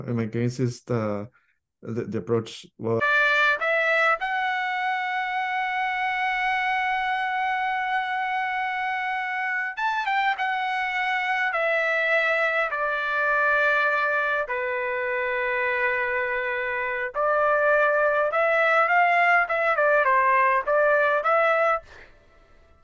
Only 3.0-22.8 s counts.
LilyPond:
\new Staff \with { instrumentName = "trumpet" } { \time 4/4 \tempo 4 = 102 d''4 e''4 fis''2~ | fis''1~ | fis''2.~ fis''8 a''8 | g''8 fis''2 e''4.~ |
e''8 d''2. b'8~ | b'1 | d''2 e''4 f''4 | e''8 d''8 c''4 d''4 e''4 | }